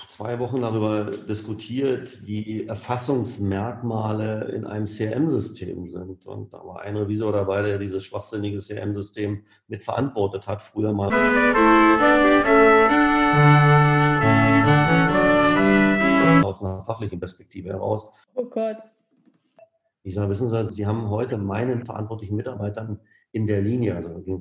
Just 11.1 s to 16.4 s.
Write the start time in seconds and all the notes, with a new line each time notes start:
11.10 G#3 B3 B4 E5
11.34 D5
11.53 A3 E4 A4 C5
11.98 B3 D4 D5
12.23 G4
12.41 A3 C#4 A4 E5
12.89 D4 F#5
13.33 D3
14.20 A2 C#4 E5
14.64 D3 D4 F#5
14.85 E3 C#4
15.08 F#3 D4 D5
15.54 G3 B4 E5
16.00 C#4 E4
16.22 E3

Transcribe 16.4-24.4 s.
aus einer fachlichen Perspektive heraus. Oh Gott. Ich sage, wissen Sie, Sie haben heute meinen verantwortlichen Mitarbeitern in der Linie, also im